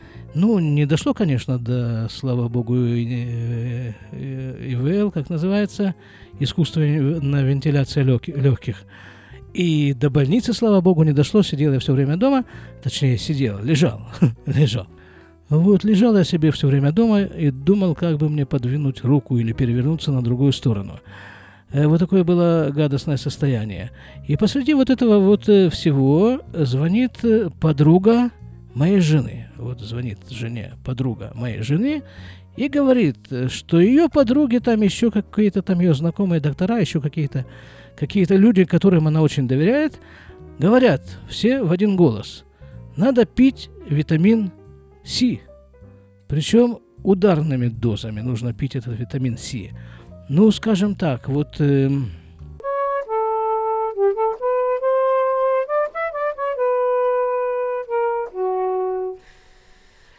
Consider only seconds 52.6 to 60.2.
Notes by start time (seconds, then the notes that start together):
52.60 C#5
53.06 A4
53.93 G4
54.13 A4
54.39 B4
54.80 C5
55.66 D5
55.93 E5
56.12 D5
56.34 C#5
56.55 B4
57.85 A#4
58.31 F#4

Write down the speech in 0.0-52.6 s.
Ну, не дошло, конечно, до, слава богу, ИВЛ, как называется, искусственная вентиляция легких. И до больницы, слава богу, не дошло, сидел я все время дома, точнее, сидел, лежал, лежал. Вот, лежал я себе все время дома и думал, как бы мне подвинуть руку или перевернуться на другую сторону. Э, вот такое было гадостное состояние. И посреди вот этого вот э, всего звонит э, подруга моей жены. Вот звонит жене подруга моей жены и говорит, что ее подруги там еще какие-то там ее знакомые доктора, еще какие-то какие-то люди, которым она очень доверяет, говорят все в один голос. Надо пить витамин С. Причем ударными дозами нужно пить этот витамин С. Ну, скажем так, вот э,